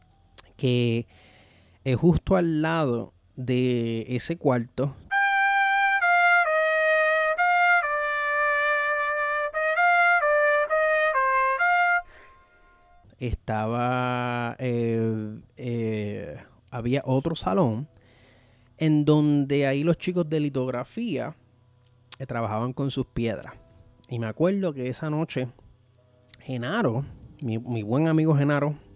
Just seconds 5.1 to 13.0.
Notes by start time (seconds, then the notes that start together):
5.10 G5
6.00 F5
6.45 D#5
7.37 F5
7.82 D5
9.53 D#5
9.75 F5
10.21 D5
10.69 D#5
11.14 C5
11.58 F5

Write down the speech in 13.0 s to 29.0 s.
estaba eh, eh, había otro salón en donde ahí los chicos de litografía eh, trabajaban con sus piedras y me acuerdo que esa noche Genaro mi, buen amigo Genaro